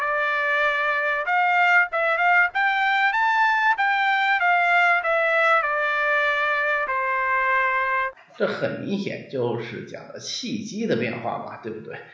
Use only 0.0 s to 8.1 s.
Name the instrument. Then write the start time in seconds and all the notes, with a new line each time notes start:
trumpet
0.00 D5
1.26 F5
1.92 E5
2.17 F5
2.54 G5
3.12 A5
3.77 G5
4.39 F5
5.03 E5
5.62 D5
6.87 C5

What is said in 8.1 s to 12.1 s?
这很明显就是讲的气机的变化嘛，对不对？